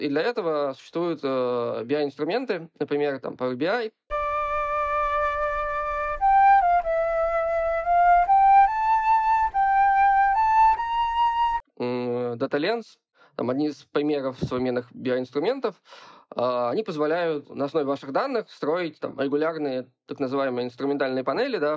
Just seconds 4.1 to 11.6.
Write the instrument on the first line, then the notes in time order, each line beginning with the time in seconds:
flute
4.10 D5
6.19 G5
6.61 F5
6.83 E5
7.84 F5
8.27 G5
8.66 A5
9.53 G5
10.34 A5
10.76 A#5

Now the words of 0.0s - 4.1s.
И для этого существуют э, BI-инструменты, например, там Power BI,